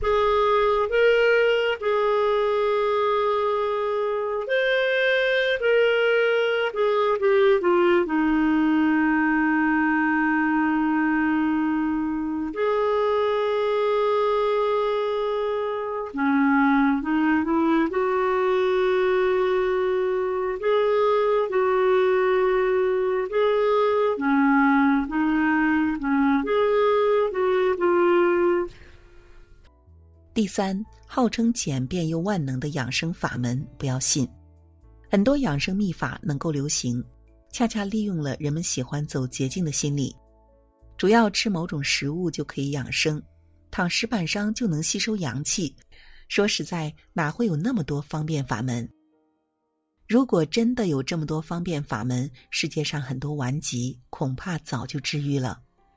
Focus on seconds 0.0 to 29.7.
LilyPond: \new Staff \with { instrumentName = "clarinet" } { \time 4/4 \tempo 4 = 67 gis'4 ais'4 gis'2~ | gis'4 c''4~ c''16 ais'4~ ais'16 gis'8 | g'8 f'8 dis'2.~ | dis'2 gis'2~ |
gis'2 cis'4 dis'8 e'8 | fis'2. gis'4 | fis'2 gis'4 cis'4 | dis'4 cis'8 gis'4 fis'8 f'4 | }